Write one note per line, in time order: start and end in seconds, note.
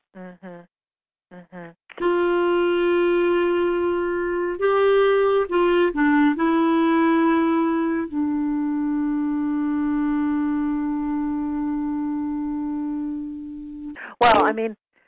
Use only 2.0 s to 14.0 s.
2.00 4.59 F4
4.59 5.46 G4
5.49 5.92 F4
5.93 6.35 D4
6.35 8.08 E4
8.08 13.94 D4